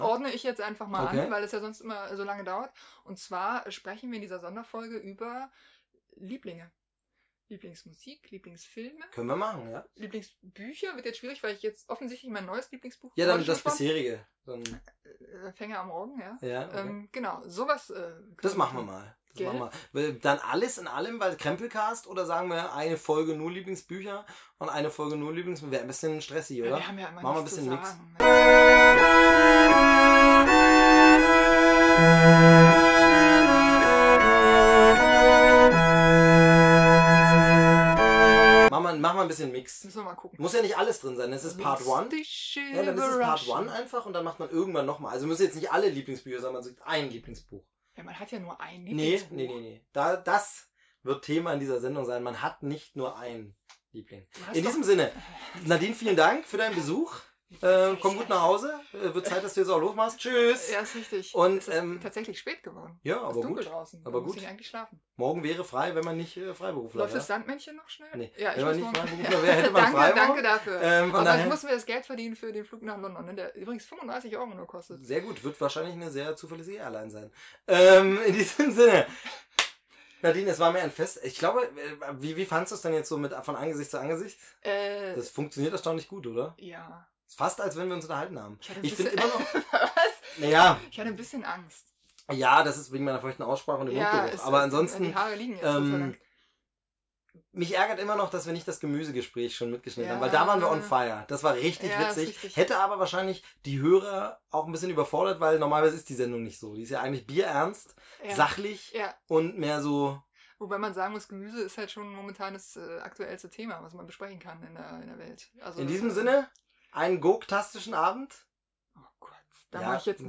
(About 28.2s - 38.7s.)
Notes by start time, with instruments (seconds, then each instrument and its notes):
28.20 cello B3, trombone D#4, trumpet B4, violin F#5
28.97 cello E4, trombone E4, violin G#5
29.33 cello D#4
29.68 cello C#4, trumpet C#5
30.46 cello D#4, trombone F#4, trumpet B4, violin A5
31.18 cello E4, trombone E4, violin G#5
31.96 cello E3
32.72 cello E4
33.10 cello D#4
33.44 cello C#4, trumpet C#5
33.83 cello B3
34.19 cello A3, violin F#5
34.96 cello B3, trombone D#4, trumpet B4
35.70 cello E3, trombone E4, violin G#5
37.96 cello A3, trumpet C#5, violin G5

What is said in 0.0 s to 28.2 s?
Ordne ich jetzt einfach mal Okay. an, weil es ja sonst immer so lange dauert. Und zwar sprechen wir in dieser Sonderfolge über Lieblinge. Lieblingsmusik, Lieblingsfilme, Können wir machen, ja. Lieblingsbücher. Wird jetzt schwierig, weil ich jetzt offensichtlich mein neues Lieblingsbuch Ja, dann das bisherige. Dann, Äh, Fänger am Morgen, ja. ja, okay. Ähm, genau, sowas. Äh, Das machen wir mal. Das Gell? machen wir. Dann alles in allem, weil Krempelcast oder sagen wir eine Folge nur Lieblingsbücher und eine Folge nur Lieblingsbücher. Wäre ein bisschen stressig, Ja, oder? wir haben ja immer machen wir ein bisschen Mix. sagen, ne?